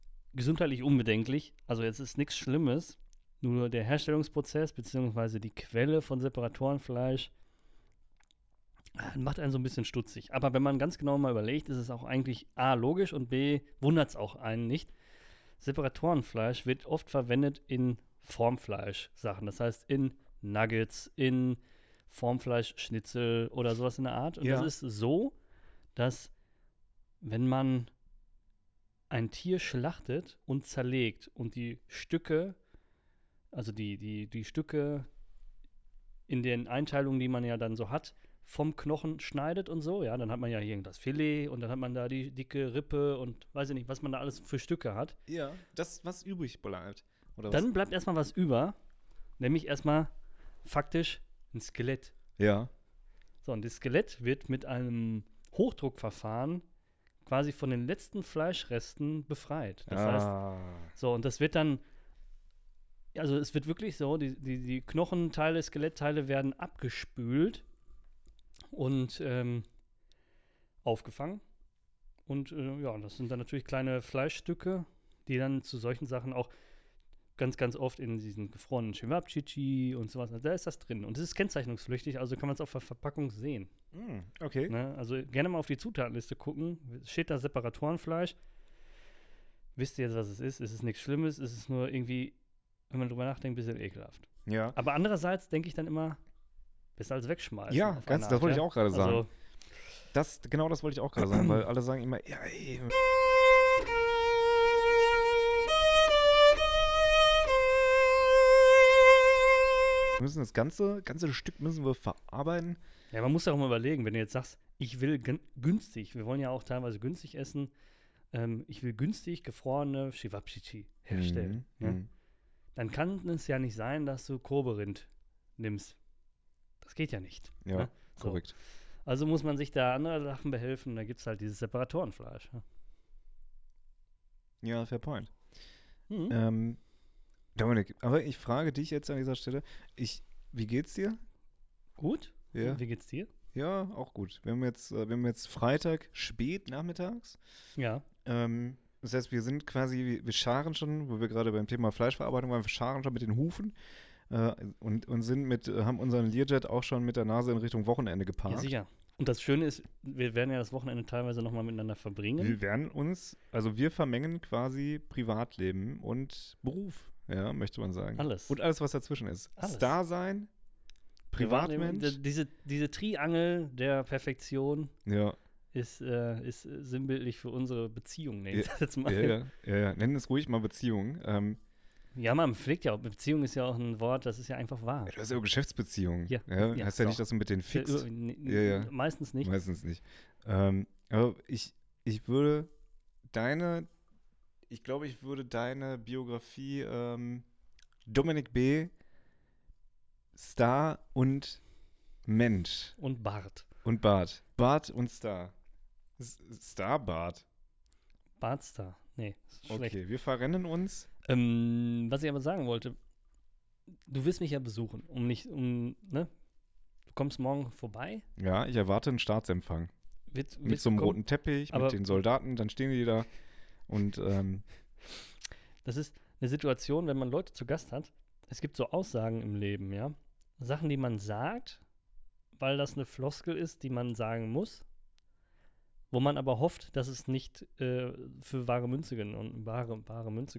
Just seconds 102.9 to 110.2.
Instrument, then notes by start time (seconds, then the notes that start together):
violin
102.90 C5
103.86 A#4
105.67 D#5
106.09 D5
106.57 D#5
107.47 C5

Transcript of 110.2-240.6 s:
müssen das ganze, ganze Stück müssen wir verarbeiten. ja, man muss ja auch mal überlegen, wenn du jetzt sagst, ich will gün- günstig, wir wollen ja auch teilweise günstig essen, ähm, ich will günstig gefrorene Chewabchichi herstellen. Mhm, ja? mhm. Dann kann es ja nicht sein, dass du Kobe-Rind nimmst. Das geht ja nicht. Ja, ne? So. korrekt. Also muss man sich da andere Sachen behelfen. Da gibt es halt dieses Separatorenfleisch. Ja. Ja, fair point. Mhm. Ähm, Dominik, aber ich frage dich jetzt an dieser Stelle, ich, wie geht's dir? Gut? Ja. Wie geht's dir? Ja, auch gut. Wir haben jetzt, äh, wir haben jetzt Freitag spät nachmittags. Ja. Ähm, das heißt, wir sind quasi, wir- scharen schon, wo wir gerade beim Thema Fleischverarbeitung waren, wir scharen schon mit den Hufen äh, und, und sind mit, äh, haben unseren Learjet auch schon mit der Nase in Richtung Wochenende ja, geparkt. sicher. Und das Schöne ist, wir werden ja das Wochenende teilweise nochmal miteinander verbringen. Wir werden uns, also wir vermengen quasi Privatleben und Beruf, ja, möchte man sagen. Alles. Und alles, was dazwischen ist. Alles. Star sein, Privatmensch. Diese, diese Triangel der Perfektion Ja, ist, äh, ist sinnbildlich für unsere Beziehung, nenne ich Ja, das jetzt mal. ja, ja, ja. Nennen es ruhig mal Beziehung. Ähm, Ja, man pflegt ja auch. Beziehung ist ja auch ein Wort, das ist ja einfach wahr. du hast ja auch Geschäftsbeziehungen. Ja, ja. ja, heißt ja so. nicht, dass du mit denen ja. Meistens nicht. Meistens nicht. Ähm, aber ich, ich würde deine, ich glaube, ich würde deine Biografie ähm, Dominik B. Star und Mensch Und Bart. und Bart. Bart und Star. Star Bart. Bartstar. Nee, ist schlecht. Okay, wir verrennen uns. Ähm, was ich aber sagen wollte, du wirst mich ja besuchen, um nicht, um, ne? Du kommst morgen vorbei. Ja, ich erwarte einen Staatsempfang. Wird, Mit so einem roten Teppich, mit den Soldaten, dann stehen die da und ähm, Das ist eine Situation, wenn man Leute zu Gast hat. Es gibt so Aussagen im Leben, ja. Sachen, die man sagt, weil das eine Floskel ist, die man sagen muss, wo man aber hofft, dass es nicht äh, für wahre Münze genommen, wahre, wahre Münze